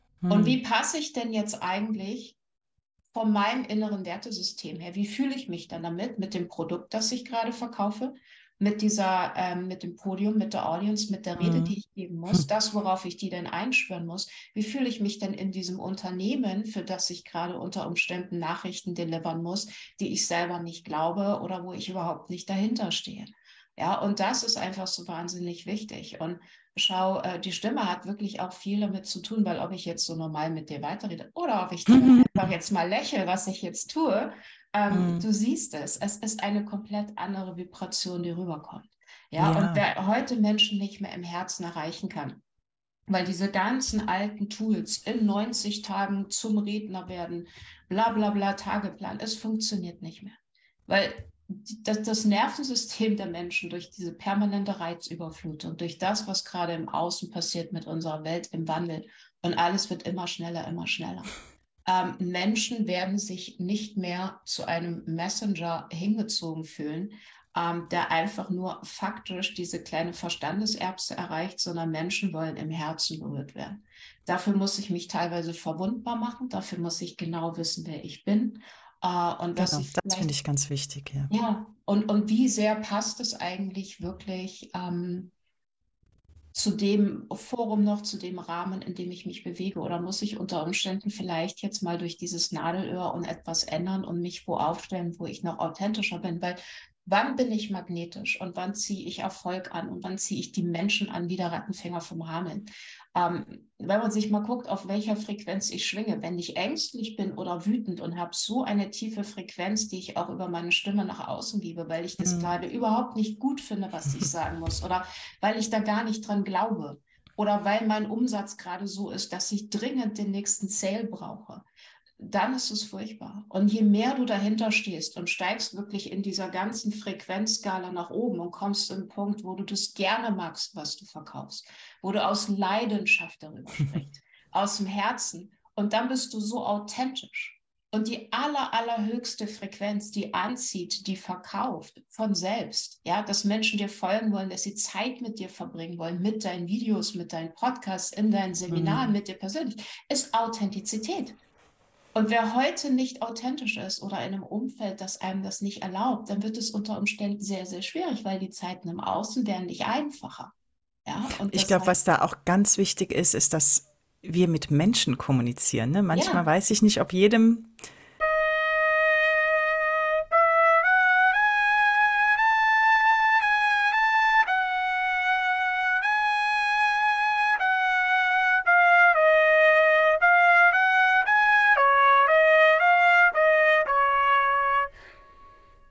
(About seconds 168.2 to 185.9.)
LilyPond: \new Staff \with { instrumentName = "trumpet" } { \time 4/4 \tempo 4 = 115 dis''1 | e''4 fis''4 gis''2 | a''2 gis''4 a''4 | fis''2. gis''4~ |
gis''2 fis''2 | f''4 dis''2 f''4 | fis''4 gis''4 cis''4 dis''4 | f''4 dis''4 cis''2 | }